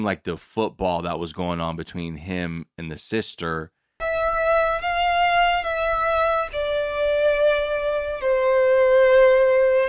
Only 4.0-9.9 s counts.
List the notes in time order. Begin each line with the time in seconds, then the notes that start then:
4.00 E5
4.81 F5
5.63 E5
6.52 D5
8.20 C5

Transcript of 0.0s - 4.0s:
like the football that was going on between him and the sister